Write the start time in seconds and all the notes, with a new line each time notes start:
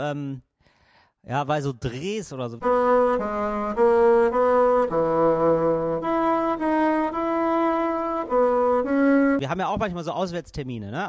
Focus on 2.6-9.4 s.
2.62 B3
3.18 G#3
3.75 A#3
4.31 B3
4.89 E3
6.01 E4
6.58 D#4
7.12 E4
8.28 B3
8.83 C#4